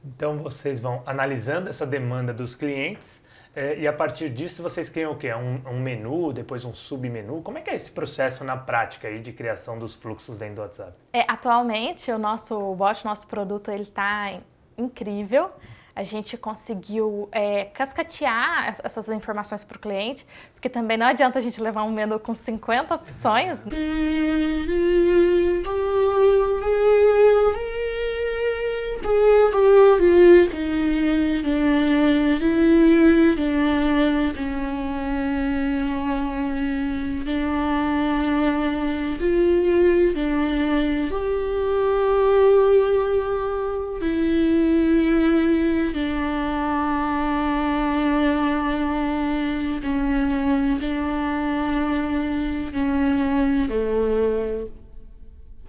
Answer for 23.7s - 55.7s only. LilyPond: \new Staff \with { instrumentName = "viola" } { \time 4/4 \tempo 4 = 62 dis'4 f'4 g'4 gis'4 | ais'4. gis'8 g'8 f'8 dis'4 | d'4 e'4 d'4 cis'4~ | cis'2 d'2 |
f'4 d'4 g'2~ | g'4 e'2 d'4~ | d'2. cis'4 | d'2 cis'4 a4 | }